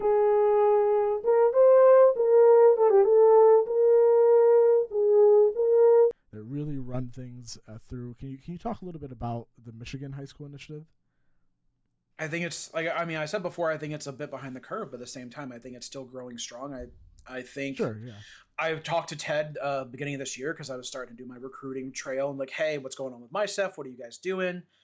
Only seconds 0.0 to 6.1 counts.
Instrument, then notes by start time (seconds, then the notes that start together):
horn
0.00 G#4
1.24 A#4
1.53 C5
2.16 A#4
2.77 A4
2.89 G4
3.04 A4
3.66 A#4
4.90 G#4
5.55 A#4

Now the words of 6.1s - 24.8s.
that really run things uh, through. Can you can you talk a little bit about the Michigan High School Initiative? I think it's like I mean I said before I think it's a bit behind the curve, but at the same time I think it's still growing strong. I I think Sure, yeah, I've talked to Ted uh, beginning of this year because I was starting to do my recruiting trail and like, hey, what's going on with my stuff? What are you guys doing?